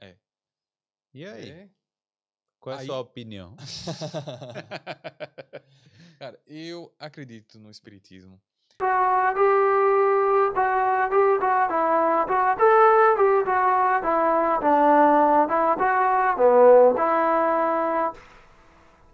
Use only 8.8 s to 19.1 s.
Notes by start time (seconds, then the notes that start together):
8.80 F#4
9.35 G4
10.55 F#4
11.10 G4
11.41 F#4
11.69 E4
12.28 F#4
12.58 A4
13.16 G4
13.45 F#4
14.02 E4
14.61 D4
15.48 E4
15.78 F#4
16.36 B3
16.97 E4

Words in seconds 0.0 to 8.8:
É. E aí? É. Qual é a sua opinião? Cara, eu acredito no espiritismo.